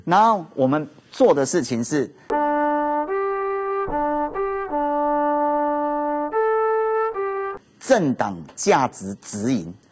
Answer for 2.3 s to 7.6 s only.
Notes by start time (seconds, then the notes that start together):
2.30 D4
3.07 G4
3.90 D4
4.34 G4
4.70 D4
6.31 A4
7.14 G4